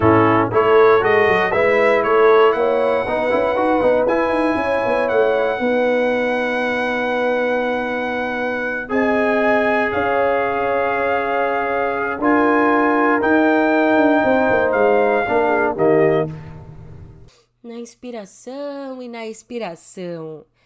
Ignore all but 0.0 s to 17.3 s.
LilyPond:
<<
  \new Staff \with { instrumentName = "trumpet" } { \time 4/4 \tempo 4 = 118 a'4 cis''4 dis''4 e''4 | cis''4 fis''2. | gis''2 fis''2~ | fis''1~ |
fis''4. gis''2 f''8~ | f''1 | gis''2 g''2~ | g''4 f''2 dis''4 | }
  \new Staff \with { instrumentName = "horn" } { \time 4/4 e'4 a'2 b'4 | a'4 cis''4 b'2~ | b'4 cis''2 b'4~ | b'1~ |
b'4. dis''2 cis''8~ | cis''1 | ais'1 | c''2 ais'8 gis'8 g'4 | }
  \new Staff \with { instrumentName = "trombone" } { \time 4/4 cis'4 e'4 fis'4 e'4~ | e'2 dis'8 e'8 fis'8 dis'8 | e'2. dis'4~ | dis'1~ |
dis'4. gis'2~ gis'8~ | gis'1 | f'2 dis'2~ | dis'2 d'4 ais4 | }
  \new Staff \with { instrumentName = "tuba" } { \time 4/4 a,4 a4 gis8 fis8 gis4 | a4 ais4 b8 cis'8 dis'8 b8 | e'8 dis'8 cis'8 b8 a4 b4~ | b1~ |
b4. c'2 cis'8~ | cis'1 | d'2 dis'4. d'8 | c'8 ais8 gis4 ais4 dis4 | }
>>